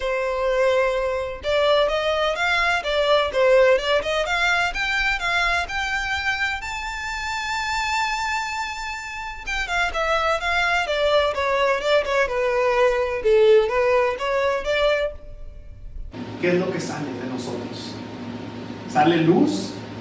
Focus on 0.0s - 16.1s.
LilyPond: \new Staff \with { instrumentName = "violin" } { \time 4/4 \tempo 4 = 127 c''2. d''4 | dis''4 f''4 d''4 c''4 | d''8 dis''8 f''4 g''4 f''4 | g''2 a''2~ |
a''1 | g''8 f''8 e''4 f''4 d''4 | cis''4 d''8 cis''8 b'2 | a'4 b'4 cis''4 d''4 | }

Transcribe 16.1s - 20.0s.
¿qué es lo que sale de nosotros? ¿Sale luz